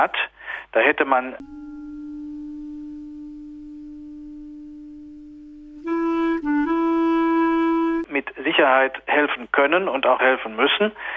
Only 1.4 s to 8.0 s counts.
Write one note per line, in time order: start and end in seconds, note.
1.40 5.83 D4
5.83 6.39 E4
6.42 6.65 D4
6.65 8.04 E4